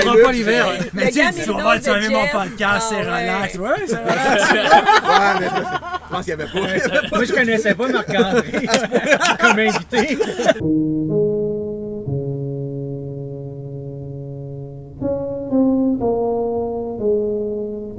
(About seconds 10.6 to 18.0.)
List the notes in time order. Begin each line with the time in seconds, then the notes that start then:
10.60 D#3
11.08 G#3
12.06 C#3
15.01 C#4
15.50 C4
16.00 A#3
16.98 G#3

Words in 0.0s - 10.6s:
Pourra là, pas l'hiver. Mais tu sais, tu vas voir, tu vas mon podcast, c'est Ah, relax. Ouais, c'est relax. Ouais, mais je pense qu'il n'y avait pas. il y avait pas Moi, je connaissais pas Marc-André comme invité.